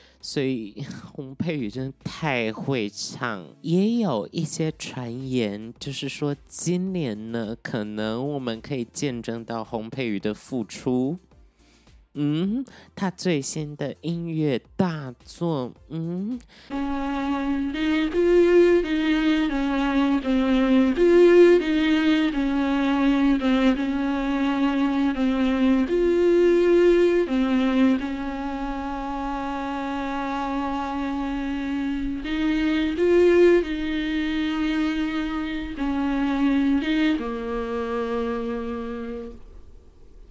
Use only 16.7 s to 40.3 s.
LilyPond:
\new Staff \with { instrumentName = "viola" } { \time 4/4 \tempo 4 = 85 cis'4. dis'8 f'4 dis'4 | cis'4 c'4 f'4 dis'4 | cis'4. c'8 cis'2 | c'4 f'2 c'4 |
cis'1~ | cis'2 dis'4 f'4 | dis'2. cis'4~ | cis'8 dis'8 ais2. | }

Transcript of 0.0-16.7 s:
所以 洪佩瑜真的太会唱，也有一些传言，就是说今年呢，可能我们可以见证到洪佩瑜的复出。嗯，他最新的音乐大作，嗯，